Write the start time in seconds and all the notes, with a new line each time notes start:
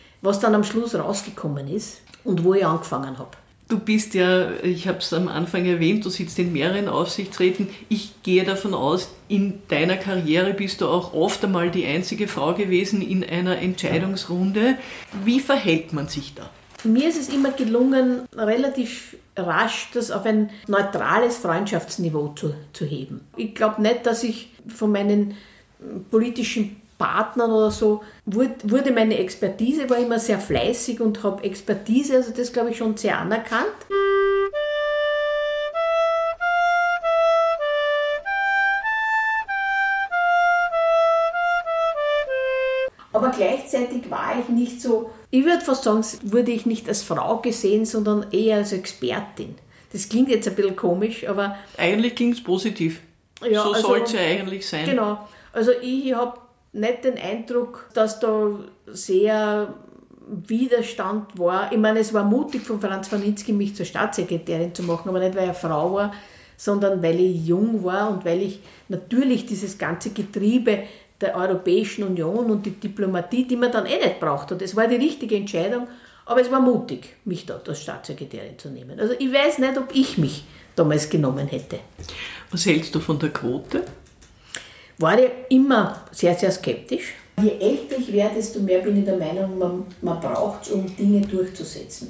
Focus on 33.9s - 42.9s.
33.90 G4
34.52 D5
35.72 E5
36.39 F5
37.01 E5
37.58 D5
38.24 G5
38.82 A5
39.47 G5
40.09 F5
40.70 E5
41.32 F5
41.63 E5
41.94 D5
42.26 C5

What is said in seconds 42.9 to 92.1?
Aber gleichzeitig war ich nicht so, ich würde fast sagen, wurde ich nicht als Frau gesehen, sondern eher als Expertin. Das klingt jetzt ein bisschen komisch, aber. Eigentlich klingt es positiv. Ja, so also, soll es ja eigentlich sein. Genau. Also ich habe nicht den Eindruck, dass da sehr Widerstand war. Ich meine, es war mutig von Franz Wanitzki, mich zur Staatssekretärin zu machen, aber nicht, weil er Frau war, sondern weil ich jung war und weil ich natürlich dieses ganze Getriebe der Europäischen Union und die Diplomatie, die man dann eh nicht braucht hat. Es war die richtige Entscheidung, aber es war mutig, mich dort als Staatssekretärin zu nehmen. Also ich weiß nicht, ob ich mich damals genommen hätte. Was hältst du von der Quote? War ich immer sehr, sehr skeptisch Je älter ich werde, desto mehr bin ich der Meinung, man, man braucht es, um Dinge durchzusetzen.